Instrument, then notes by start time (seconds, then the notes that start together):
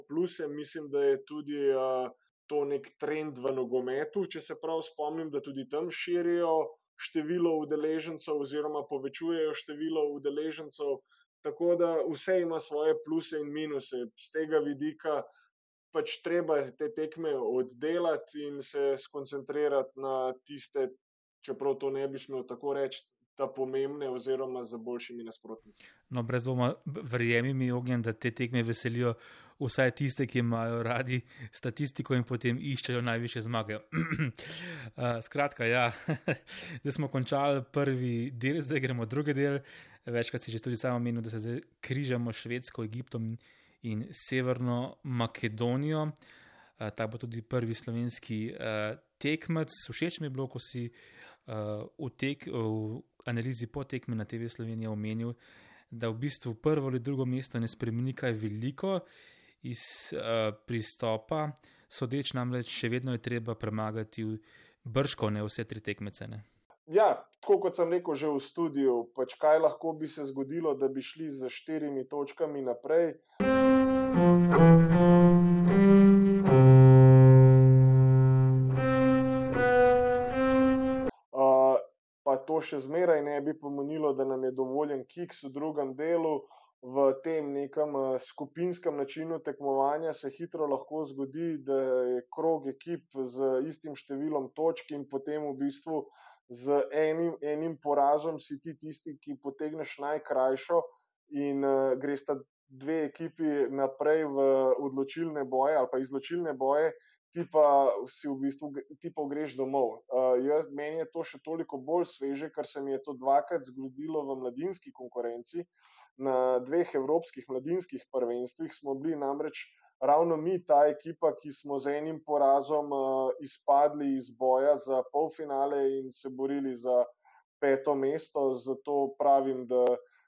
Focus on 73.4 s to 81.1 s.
double bass
73.40 C4
74.14 F3
74.56 E3
74.92 F3
75.70 G3
76.47 C3
78.77 C4
79.54 B3
80.31 C4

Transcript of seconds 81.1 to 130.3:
Uh, Pa to še zmeraj ne bi pomenilo, da nam je dovoljen kiks v drugem delu, v tem nekem eh, skupinskem načinu tekmovanja se hitro lahko zgodi, da je krog ekip z istim številom točk in potem v bistvu z enim, enim porazom si ti tisti, ki potegneš najkrajšo in uh, greš ta dve ekipi naprej v odločilne boje ali pa izločilne boje ti pa si v bistvu ti pa greš domov. Uh, jaz, meni je to še toliko bolj sveže, ker se mi je to dvakrat zgodilo v mladinski konkurenci. Na dveh evropskih mladinskih prvenstvih smo bili namreč ravno mi, ta ekipa, ki smo z enim porazom uh, izpadli iz boja za polfinale in se borili za peto mesto. Zato pravim, da